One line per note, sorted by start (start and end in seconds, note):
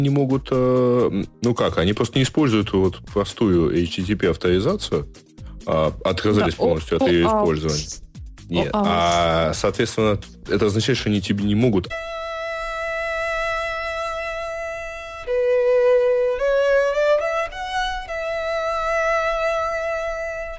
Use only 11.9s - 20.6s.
11.90 15.26 E5
15.26 16.39 B4
16.39 16.94 C#5
16.94 17.20 D5
17.20 17.48 E5
17.51 18.07 F#5
18.07 20.59 E5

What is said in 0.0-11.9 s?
не могут... Э, ну как, они просто не используют вот простую HTTP авторизацию, а отказались да, полностью о, от ее использования. Нет, а, соответственно, это означает, что они тебе не могут